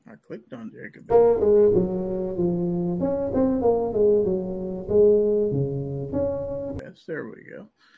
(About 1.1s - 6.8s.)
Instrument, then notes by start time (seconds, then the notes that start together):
tuba
1.10 A#3
1.40 G#3
1.73 F#3
2.37 F3
2.99 C#4
3.34 C4
3.61 A#3
3.93 G#3
4.24 F#3
4.88 G#3
5.51 C#3
6.12 C#4